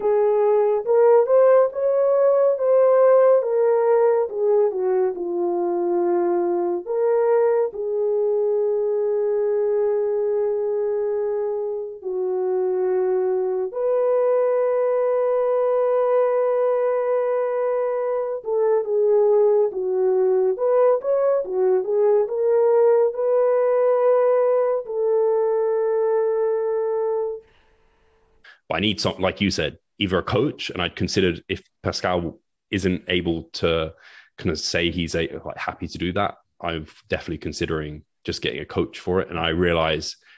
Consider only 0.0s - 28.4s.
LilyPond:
\new Staff \with { instrumentName = "horn" } { \time 4/4 \tempo 4 = 70 gis'4 ais'8 c''8 cis''4 c''4 | ais'4 gis'8 fis'8 f'2 | ais'4 gis'2.~ | gis'2 fis'2 |
b'1~ | b'4. a'8 gis'4 fis'4 | b'8 cis''8 fis'8 gis'8 ais'4 b'4~ | b'4 a'2. | }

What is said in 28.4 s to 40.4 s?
But I need something like you said, either a coach, and I'd considered if Pascal isn't able to kind of say he's a, like happy to do that. I'm definitely considering just getting a coach for it. And I realize